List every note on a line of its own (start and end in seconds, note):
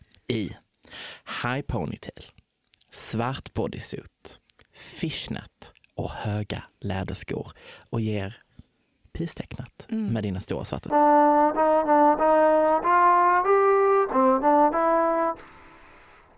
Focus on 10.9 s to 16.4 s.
10.90 11.54 D4
11.55 11.85 D#4
11.85 12.17 D4
12.18 12.82 D#4
12.83 13.44 F4
13.44 14.08 G4
14.12 14.40 C4
14.40 14.72 D4
14.72 15.35 E4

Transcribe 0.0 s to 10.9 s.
i high ponytail, svart bodysuit, fishnet och höga läderskor och ger peace-tecknet Mm. med dina stora svarta